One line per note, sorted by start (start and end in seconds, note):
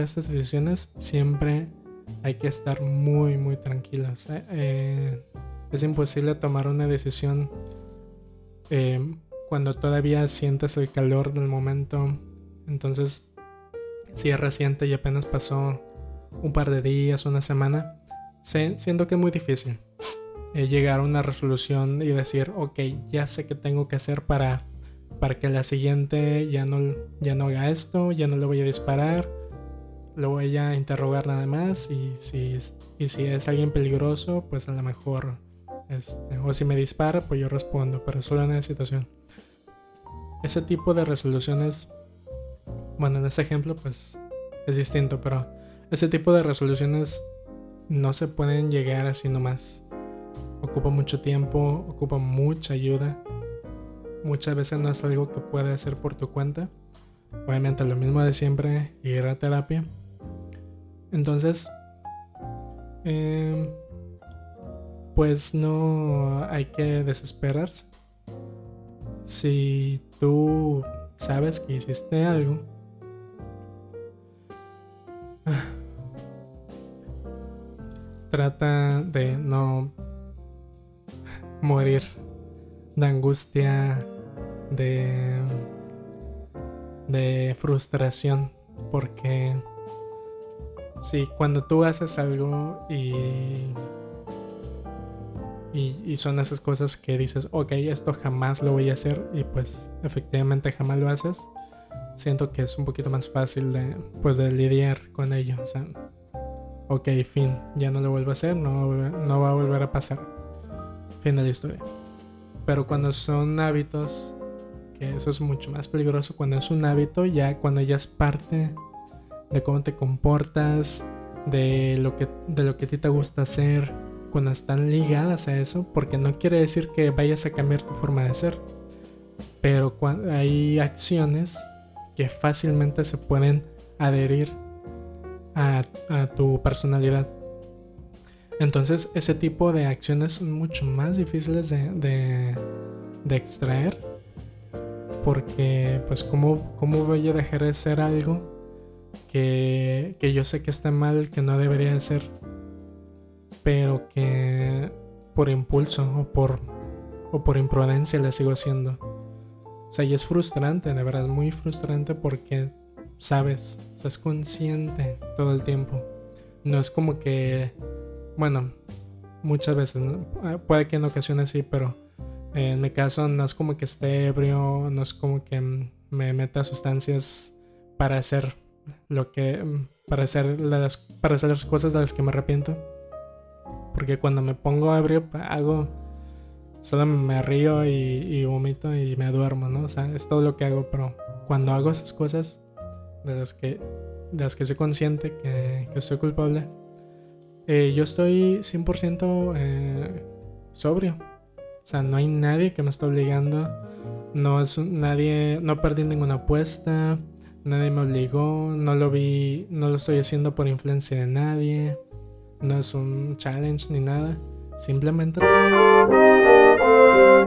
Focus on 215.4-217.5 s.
215.40 216.07 G3
215.40 215.73 G4
215.40 215.72 A#4
215.40 216.07 D5
215.73 216.07 F4
215.73 216.08 A4
216.07 216.42 C4
216.07 216.43 D#4
216.07 216.77 G4
216.07 216.77 D#5
216.43 216.77 A#3
216.43 216.77 D4
216.77 217.12 A3
216.77 217.46 C4
216.77 217.46 C5
216.77 217.46 F5
217.13 217.46 G3